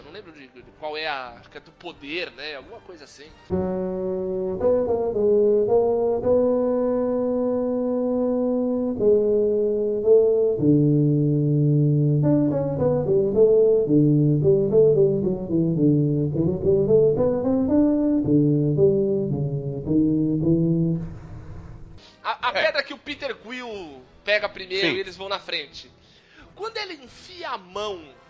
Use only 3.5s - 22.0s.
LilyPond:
\new Staff \with { instrumentName = "tuba" } { \time 4/4 \tempo 4 = 110 fis2 b8 ais8 gis4 | ais4 b2.~ | b2 gis2 | a4 d2. |
d'8 cis'8 b8 g8 a4 d4 | g8 a8 g8 fis8 e8 d4 e16 fis16 | g8 a8 b8 c'8 d'4 d4 | g4 cis4 dis4 e4 | }